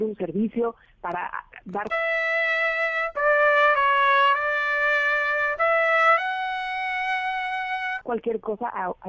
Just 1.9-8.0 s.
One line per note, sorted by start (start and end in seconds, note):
1.90 3.12 E5
3.15 3.75 D5
3.75 4.34 C#5
4.34 5.57 D5
5.58 6.17 E5
6.17 8.01 F#5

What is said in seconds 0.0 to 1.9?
un servicio, para dar